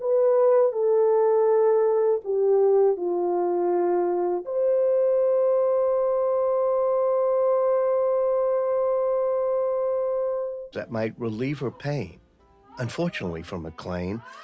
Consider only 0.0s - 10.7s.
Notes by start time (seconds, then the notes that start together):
0.00 B4
0.72 A4
2.24 G4
2.96 F4
4.45 C5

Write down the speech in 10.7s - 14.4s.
that might relieve her pain. Unfortunately for McLean,